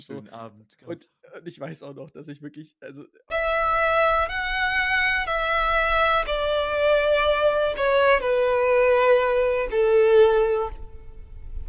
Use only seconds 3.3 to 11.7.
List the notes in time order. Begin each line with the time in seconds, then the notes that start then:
3.30 E5
4.28 F#5
5.26 E5
6.26 D5
7.77 C#5
8.20 B4
9.71 A4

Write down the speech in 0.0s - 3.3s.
Schönen so. Abend. Und, und, ich weiß auch noch, dass ich wirklich, also